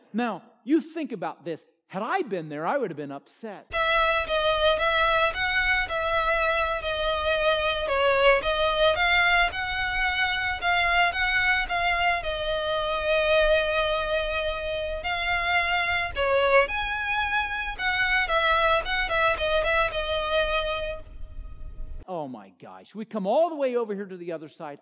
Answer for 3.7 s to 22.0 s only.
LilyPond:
\new Staff \with { instrumentName = "violin" } { \time 4/4 \tempo 4 = 111 e''4 dis''4 e''4 fis''4 | e''4.~ e''16 dis''2 cis''16~ | cis''8. dis''4 f''4 fis''4~ fis''16~ | fis''8. f''4 fis''4 f''4 dis''16~ |
dis''1~ | dis''4 f''2 cis''4 | gis''2 fis''4 e''4 | fis''8 e''8 dis''8 e''8 dis''2 | }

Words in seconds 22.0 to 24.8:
Oh my gosh. We come all the way over here to the other side.